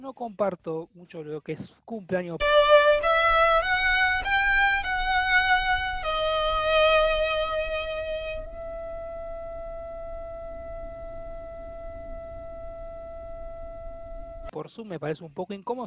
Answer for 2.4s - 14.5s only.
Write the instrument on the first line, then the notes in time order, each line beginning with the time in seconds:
violin
2.40 D5
3.02 E5
3.61 F#5
4.24 G5
4.83 F#5
6.03 D#5
8.45 E5